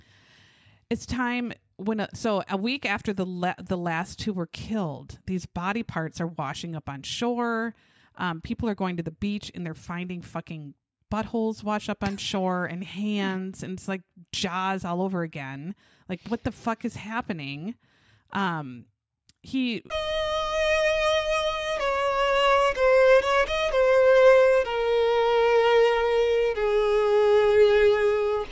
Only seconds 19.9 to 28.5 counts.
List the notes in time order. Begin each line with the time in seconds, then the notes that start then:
19.90 D#5
21.79 C#5
22.75 C5
23.22 C#5
23.47 D#5
23.71 C5
24.64 A#4
26.54 G#4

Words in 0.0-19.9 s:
it's time when a, so a week after the la- the last two were killed, these body parts are washing up on shore. Um, people are going to the beach and they're finding fucking buttholes washed up on shore and hands and it's like jaws all over again. Like what the fuck is happening? Um, he